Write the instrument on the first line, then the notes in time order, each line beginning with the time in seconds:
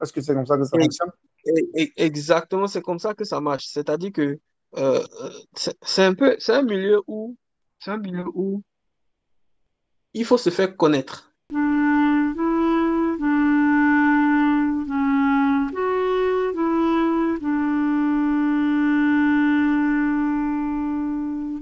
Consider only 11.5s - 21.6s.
clarinet
11.50 D4
12.34 E4
13.18 D4
14.86 C#4
15.72 F#4
16.53 E4
17.40 D4